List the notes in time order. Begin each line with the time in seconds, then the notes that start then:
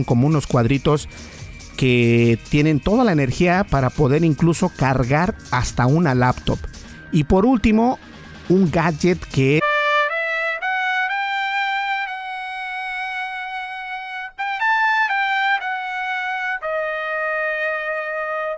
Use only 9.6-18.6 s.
9.60 D5
10.09 E5
10.61 F#5
11.09 G5
12.07 F#5
14.38 G5
14.60 A5
15.09 G5
15.60 F#5
16.61 D#5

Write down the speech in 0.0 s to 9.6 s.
como unos cuadritos que tienen toda la energía para poder incluso cargar hasta una laptop. Y por último, un gadget que